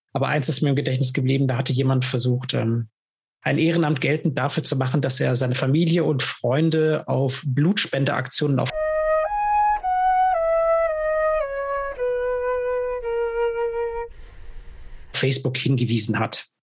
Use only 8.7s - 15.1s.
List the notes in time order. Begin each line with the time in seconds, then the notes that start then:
8.70 D#5
9.24 G#5
9.81 F#5
10.33 E5
10.87 D#5
11.40 C#5
11.97 B4
13.02 A#4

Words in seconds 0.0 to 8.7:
aber eins ist mir im Gedächtnis geblieben, da hatte jemand versucht, ähm, ein Ehrenamt geltend dafür zu machen, dass er seine Familie und Freunde auf Blutspendeaktionen auf